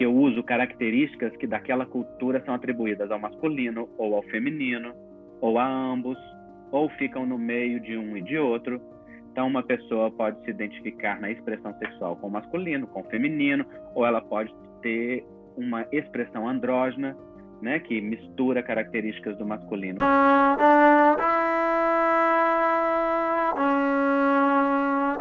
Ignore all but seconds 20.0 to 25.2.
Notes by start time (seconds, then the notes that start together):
20.00 C#4
20.58 D4
21.19 E4
23.56 C#4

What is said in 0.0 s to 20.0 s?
eu uso características que daquela cultura são atribuídas ao masculino ou ao feminino, ou a ambos, ou ficam no meio de um e de outro. Então, uma pessoa pode se identificar na expressão sexual com masculino, com feminino, ou ela pode ter uma expressão andrógena, né, que mistura características do masculino